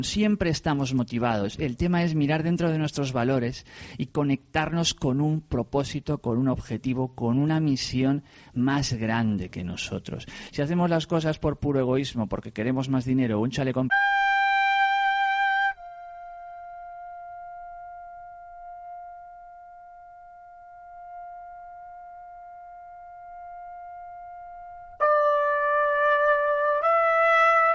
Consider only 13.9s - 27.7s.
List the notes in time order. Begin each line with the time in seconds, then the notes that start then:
13.90 G5
15.74 F5
24.99 D5
26.82 E5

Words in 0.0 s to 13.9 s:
Siempre estamos motivados. El tema es mirar dentro de nuestros valores y conectarnos con un propósito, con un objetivo, con una misión más grande que nosotros. Si hacemos las cosas por puro egoísmo, porque queremos más dinero o un chale con